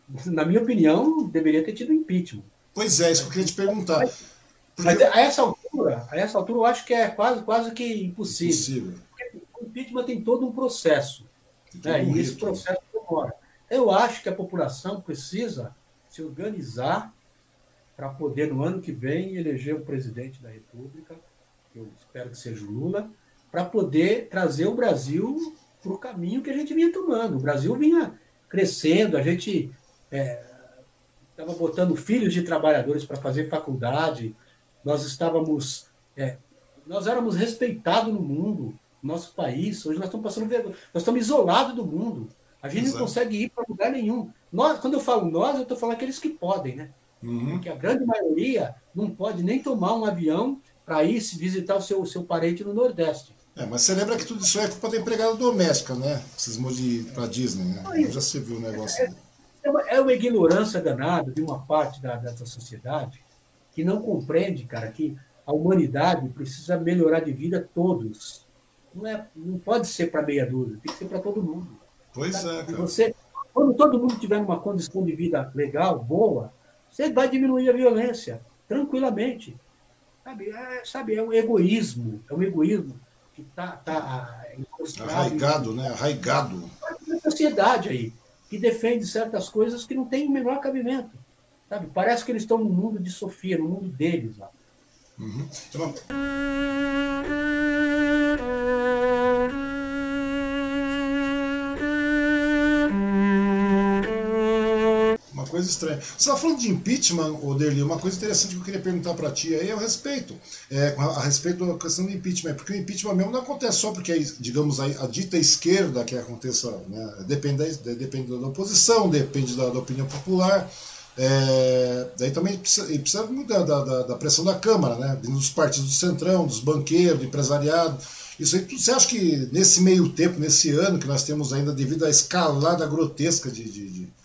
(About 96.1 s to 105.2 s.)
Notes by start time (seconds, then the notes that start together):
96.10 C#4
97.27 D4
98.38 B3
99.50 C#4
101.79 D4
102.89 G3
104.05 A3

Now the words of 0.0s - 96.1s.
na minha opinião, deveria ter tido impeachment. Pois é, isso que eu queria te perguntar. Porque... mas a essa altura, a essa altura eu acho que é quase, quase que impossível. impossível impeachment tem todo um processo. Né? E esse processo demora. Eu acho que a população precisa se organizar para poder, no ano que vem, eleger o presidente da República, que eu espero que seja o Lula, para poder trazer o Brasil para o caminho que a gente vinha tomando. O Brasil vinha crescendo, a gente estava é, botando filhos de trabalhadores para fazer faculdade, nós estávamos. É, nós éramos respeitados no mundo nosso país, hoje nós estamos passando vergonha. Nós estamos isolados do mundo. A gente Exato. não consegue ir para lugar nenhum. Nós, quando eu falo nós, eu estou falando aqueles que podem, né? Uhum. Porque a grande maioria não pode nem tomar um avião para ir se visitar o seu, seu parente no Nordeste. É, mas você lembra que tudo isso é culpa da empregada doméstica, né? Cismou de ir para Disney, né? Aí, já se viu o negócio. É, é, uma, é, uma, ignorância danada de uma parte da, dessa sociedade que não compreende, cara, que a humanidade precisa melhorar de vida todos não, é, não pode ser para meia dúzia, tem que ser para todo mundo. Pois sabe? é, cara. Você, quando todo mundo tiver uma condição de vida legal, boa, você vai diminuir a violência tranquilamente. Sabe, é, sabe, é um egoísmo, é um egoísmo que está tá, tá arraigado, né? Arraigado. Na sociedade aí, que defende certas coisas que não tem o menor cabimento. Sabe? Parece que eles estão no mundo de Sofia, no mundo deles lá. Uhum. Então,